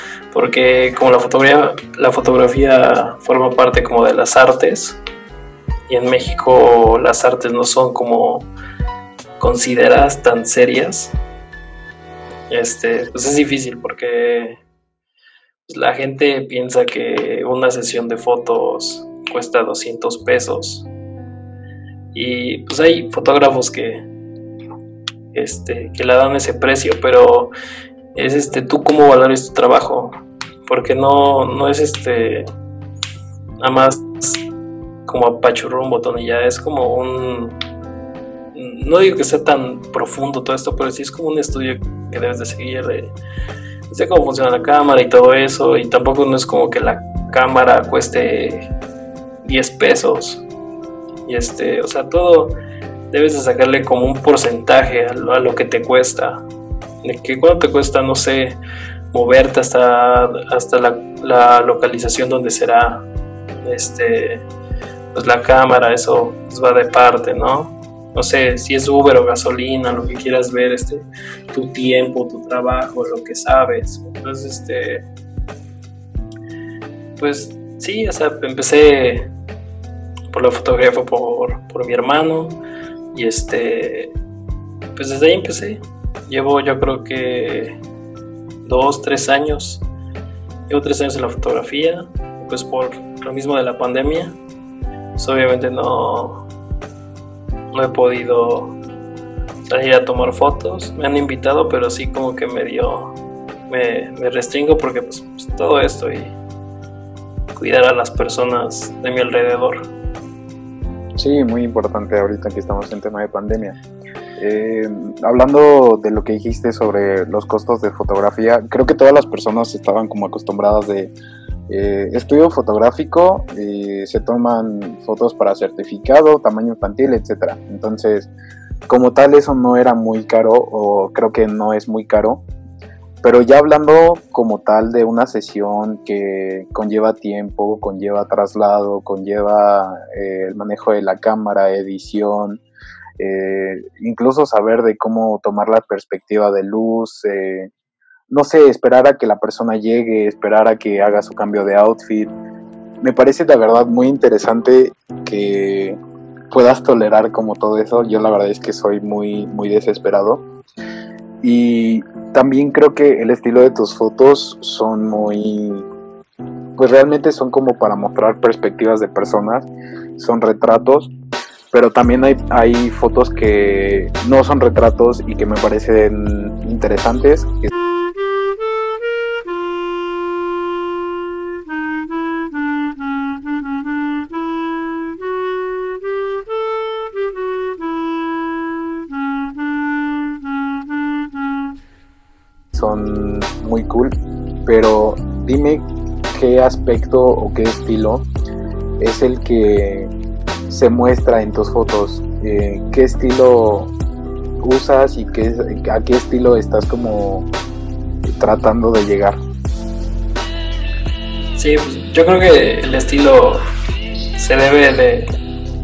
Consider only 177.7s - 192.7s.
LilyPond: \new Staff \with { instrumentName = "clarinet" } { \time 4/4 \tempo 4 = 137 f'4 g'4 a'4 ais'4 | f'1~ | f'4 dis'4 e'4 d'4 | cis'4 d'8 cis'8 d'4 e'4~ |
e'4 fis'2 g'4 | a'4. g'8 fis'4 e'4~ | e'2 cis'4 d'4~ | d'4 cis'4 d'4 cis'4 | }